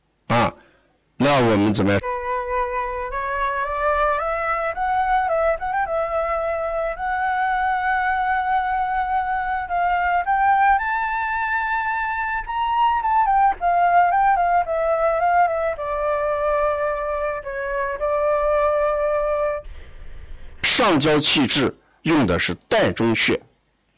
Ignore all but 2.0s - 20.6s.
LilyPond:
\new Staff \with { instrumentName = "flute" } { \time 4/4 \tempo 4 = 109 b'2 cis''4 d''4 | e''4 fis''4 e''8 fis''16 g''16 e''4~ | e''4 fis''2.~ | fis''2 f''4 g''4 |
a''2. ais''4 | a''8 g''8 f''4 g''8 f''8 e''4 | f''8 e''8 d''2. | cis''4 d''2. | }